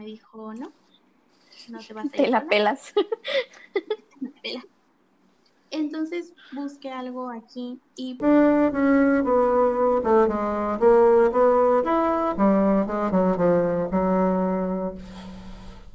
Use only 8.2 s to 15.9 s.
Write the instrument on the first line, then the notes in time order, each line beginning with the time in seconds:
bassoon
8.20 D4
8.72 C#4
9.23 B3
10.03 A3
10.27 G#3
10.79 A#3
11.31 B3
11.83 E4
12.37 G3
12.86 G#3
13.11 F#3
13.37 F3
13.91 F#3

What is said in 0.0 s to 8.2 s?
dijo, no, no te vas a ir Te la sola". pelas. Pela. Entonces busqué algo aquí y